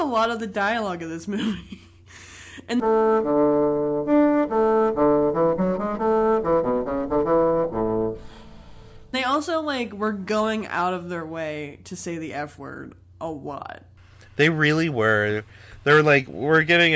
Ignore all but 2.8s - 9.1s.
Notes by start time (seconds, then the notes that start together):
2.80 A3
3.22 D3
4.05 D4
4.49 A3
4.95 D3
5.33 E3
5.57 F#3
5.78 G#3
5.98 A3
6.43 E3
6.62 B2
6.84 C#3
7.09 D3
7.24 E3
7.71 A2